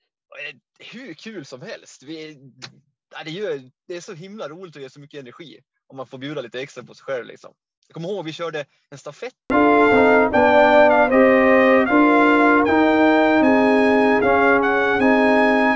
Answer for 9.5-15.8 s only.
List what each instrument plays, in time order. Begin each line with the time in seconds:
9.50 tuba D4, trombone F4, horn A4, trumpet F5
9.91 tuba C4, trombone D#4
10.31 tuba B3, trombone D4, horn D5, trumpet G5
10.89 trumpet F5
11.07 tuba C4, trombone G4, horn C5, trumpet D#5
11.85 tuba D4, trombone F4, horn A#4, trumpet F5
12.64 trombone D#4, tuba D#4, trumpet G5
13.40 tuba C4, horn G#4, trumpet G#5
14.21 tuba C#4, trombone C#4, trumpet F5
14.62 trumpet F#5
14.98 tuba C4, trombone D#4, trumpet G#5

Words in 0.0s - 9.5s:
hur kul som helst. Vi, det, gör, det är så himla roligt och ger så mycket energi om man får bjuda lite extra på sig själv. Liksom. Jag kommer ihåg vi körde en stafett,